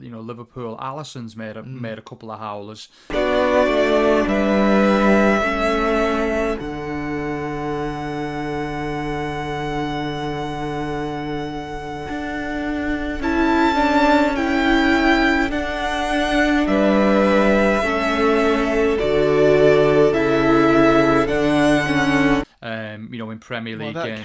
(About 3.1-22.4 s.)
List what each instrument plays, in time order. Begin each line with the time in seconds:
3.10 cello B3, viola D4, violin F#4 D5
3.66 cello A3
4.27 cello G3, violin B4 E5
5.41 cello A3, viola C#4, violin A4
6.57 cello D3, viola D4, violin F#5
12.08 cello D4
13.20 cello C#4, viola E4, violin A5
13.74 viola D4
14.35 viola E4, violin G5
15.50 cello D4, viola D4, violin F#5
16.66 cello G3, violin B4 E5
17.81 cello A3, viola C#4, violin A4
18.98 cello D3, viola F#4, violin D5
20.12 cello C#3, viola E4, violin E5
21.27 cello D3, viola D4, violin F#5
21.86 viola C#4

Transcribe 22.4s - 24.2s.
Um, you know, in Premier League what about games.